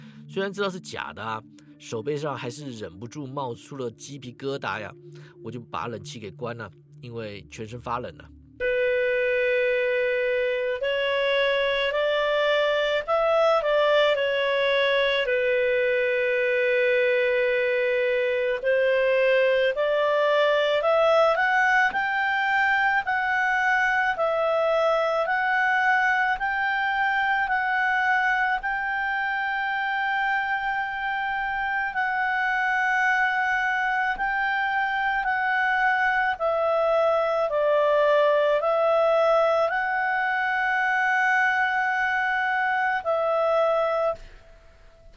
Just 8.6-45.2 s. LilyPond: \new Staff \with { instrumentName = "clarinet" } { \time 4/4 \tempo 4 = 54 b'2 cis''4 d''4 | e''8 d''8 cis''4 b'2~ | b'4 c''4 d''4 e''8 fis''8 | g''4 fis''4 e''4 fis''4 |
g''4 fis''4 g''2~ | g''4 fis''2 g''4 | fis''4 e''4 d''4 e''4 | fis''2. e''4 | }